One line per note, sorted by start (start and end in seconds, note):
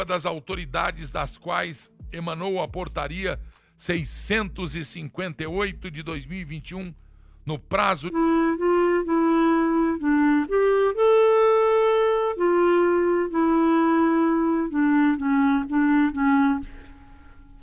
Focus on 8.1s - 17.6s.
8.10 8.57 E4
8.57 9.04 F4
9.04 9.98 E4
9.98 10.46 D4
10.48 10.95 G4
10.95 12.36 A4
12.36 13.30 F4
13.30 14.70 E4
14.70 15.17 D4
15.17 15.64 C#4
15.69 16.12 D4
16.12 16.59 C#4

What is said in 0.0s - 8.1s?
das autoridades das quais emanou a portaria 658 de 2021, no prazo